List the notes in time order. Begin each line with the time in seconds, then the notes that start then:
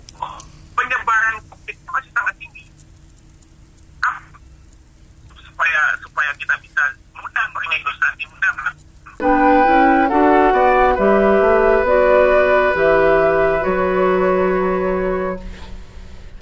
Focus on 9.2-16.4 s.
9.20 B3 D4 B4 G5
9.63 C#4 E4
10.08 D4 F#4 A4 F#5
10.52 B3 D5
10.94 G3 G4 B4 E5
11.40 A3
11.82 B3 F#4 D5
12.73 E3 G4 E5
13.60 F#3 F#4 C#5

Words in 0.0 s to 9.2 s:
oh, penyebaran COVID masih sangat tinggi. Ah, supaya supaya kita bisa mudah bernegosiasi, mudah melakukan